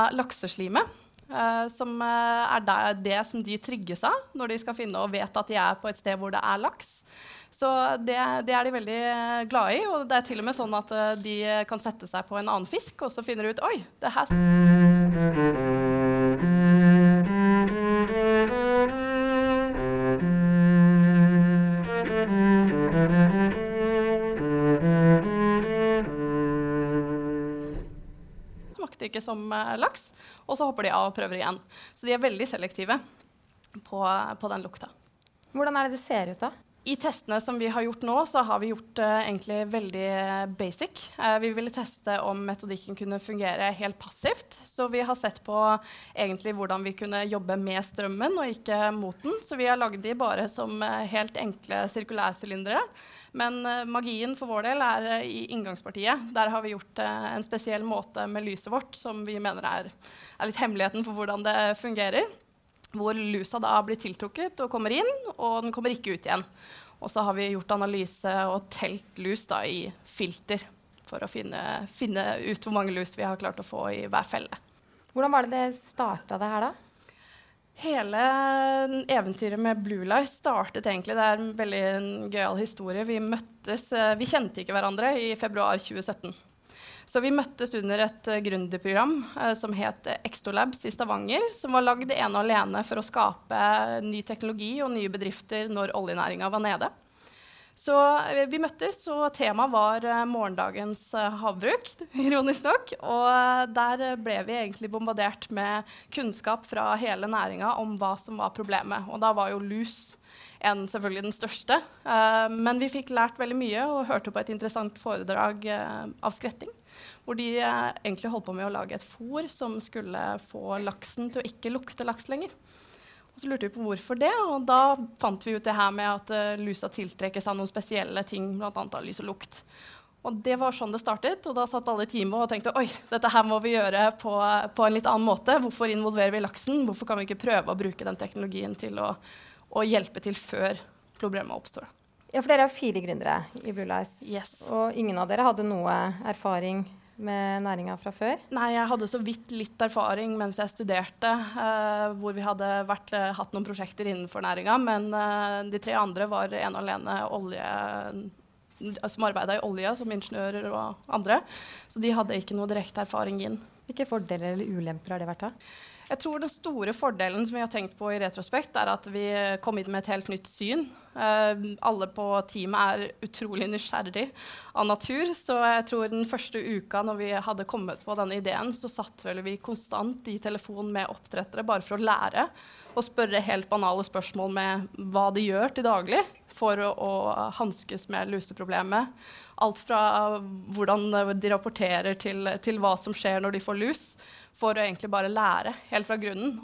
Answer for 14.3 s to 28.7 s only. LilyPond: \new Staff \with { instrumentName = "cello" } { \time 4/4 \tempo 4 = 143 f2 e8 d8 c4~ | c4 f2 g4 | gis4 a4 b4 c'4~ | c'4 c4 f2~ |
f2 ais8 a8 g4 | d8 e8 f8 g8 a2 | d4 e4 gis4 a4 | d1 | }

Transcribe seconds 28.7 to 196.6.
smakte ikke som eh, laks. Og så hopper de av og prøver igjen. Så de er veldig selektive på, på den lukta. Hvordan er det det ser ut, da? I testene som vi har gjort nå, så har vi gjort uh, egentlig veldig basic. Uh, vi ville teste om metodikken kunne fungere helt passivt. Så vi har sett på egentlig hvordan vi kunne jobbe med strømmen og ikke mot den. Så vi har lagd de bare som uh, helt enkle sirkulærsylindere. Men magien for vår del er i inngangspartiet. Der har vi gjort en spesiell måte med lyset vårt som vi mener er, er litt hemmeligheten for hvordan det fungerer hvor lusa da blir tiltrukket og kommer inn, og den kommer ikke ut igjen. Og så har vi gjort analyse og telt lus da i filter for å finne, finne, ut hvor mange lus vi har klart å få i hver felle. Hvordan var det det starta det her, da? Hele eventyret med Blue Lice startet egentlig Det er en veldig gøyal historie. Vi møttes eh, Vi kjente ikke hverandre i februar 2017. Så vi møttes under et uh, gründerprogram uh, som het Extolabs i Stavanger, som var lagd ene og alene for å skape ny teknologi og nye bedrifter når oljenæringa var nede. Så vi møttes, og temaet var morgendagens havbruk, ironisk nok. Og der ble vi egentlig bombardert med kunnskap fra hele næringa om hva som var problemet. Og da var jo lus en selvfølgelig den største. Uh, men vi fikk lært veldig mye og hørte på et interessant foredrag uh, av Skretting. Hvor de uh, egentlig holdt på med å lage et fôr som skulle få laksen til å ikke lukte laks lenger. Og så lurte vi på hvorfor det, og da fant vi ut det her med at lusa tiltrekker av noen spesielle ting, bl.a. av lys og lukt. Og det var sånn det startet, og da satt alle i teamet og tenkte oi, dette her må vi gjøre på, på en litt annen måte. Hvorfor involverer vi laksen? Hvorfor kan vi ikke prøve å bruke den teknologien til å og hjelpe til før problemet oppstår. Ja, for Dere er fire gründere i Blue Lies. Yes. Og ingen av dere hadde noe erfaring med næringa fra før? Nei, jeg hadde så vidt litt erfaring mens jeg studerte, eh, hvor vi hadde vært, uh, hatt noen prosjekter innenfor næringa. Men eh, de tre andre var ene og alene olje, som arbeida i olje, som ingeniører og andre. Så de hadde ikke noe direkte erfaring inn. Hvilke fordeler eller ulemper har det vært da? Jeg tror den store fordelen som vi har tenkt på i retrospekt, er at vi kom inn med et helt nytt syn. Uh, alle på teamet er utrolig nysgjerrig av natur, så jeg tror den første uka når vi hadde kommet på denne ideen, så satt vel vi konstant i telefon med oppdrettere bare for å lære og spørre helt banale spørsmål med hva de gjør til daglig for å, å hanskes med luseproblemet. Alt fra hvordan de rapporterer til, til hva som skjer når de får lus for å egentlig bare lære helt fra grunnen.